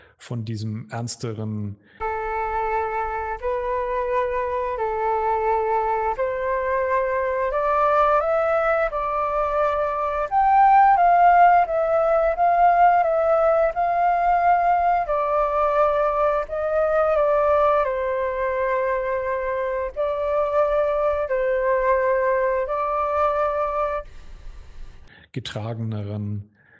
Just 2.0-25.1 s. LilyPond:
\new Staff \with { instrumentName = "flute" } { \time 4/4 \tempo 4 = 87 a'2 b'2 | a'2 c''2 | d''4 e''4 d''2 | g''4 f''4 e''4 f''4 |
e''4 f''2 d''4~ | d''4 dis''4 d''4 c''4~ | c''2 d''2 | c''2 d''2 | }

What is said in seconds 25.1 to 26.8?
getrageneren,